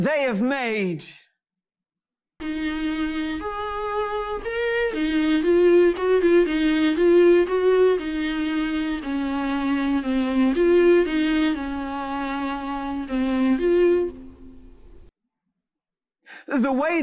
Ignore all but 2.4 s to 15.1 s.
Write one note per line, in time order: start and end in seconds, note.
2.40 3.40 D#4
3.40 4.42 G#4
4.44 4.93 A#4
4.93 5.42 D#4
5.42 5.93 F4
5.97 6.21 F#4
6.21 6.46 F4
6.46 6.96 D#4
6.96 7.46 F4
7.47 7.98 F#4
7.98 9.00 D#4
9.03 10.02 C#4
10.02 10.53 C4
10.55 11.06 F4
11.06 11.54 D#4
11.54 13.07 C#4
13.08 13.58 C4
13.58 14.09 F4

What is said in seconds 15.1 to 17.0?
The way